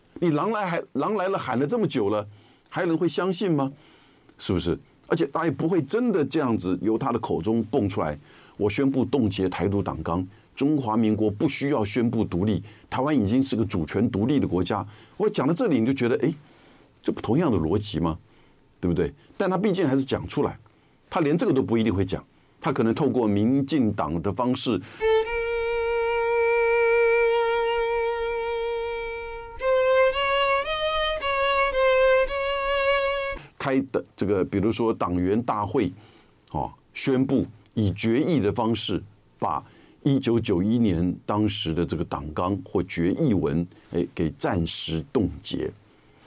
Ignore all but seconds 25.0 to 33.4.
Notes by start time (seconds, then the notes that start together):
25.00 A4
25.24 A#4
29.60 C5
30.12 C#5
30.64 D#5
31.21 C#5
31.72 C5
32.28 C#5